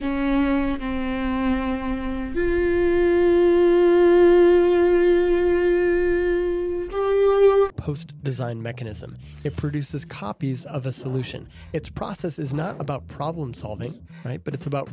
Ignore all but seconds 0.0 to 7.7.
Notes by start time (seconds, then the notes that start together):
0.00 C#4
0.79 C4
2.35 F4
6.91 G4